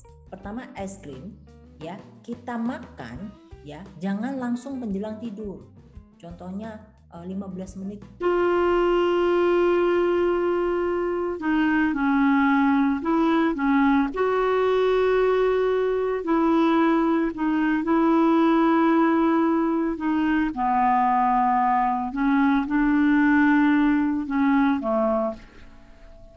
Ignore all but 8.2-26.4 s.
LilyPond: \new Staff \with { instrumentName = "clarinet" } { \time 4/4 \tempo 4 = 112 f'1~ | f'2 dis'4 cis'4~ | cis'4 e'4 cis'4 fis'4~ | fis'2. e'4~ |
e'4 dis'4 e'2~ | e'2 dis'4 b4~ | b2 cis'4 d'4~ | d'2 cis'4 a4 | }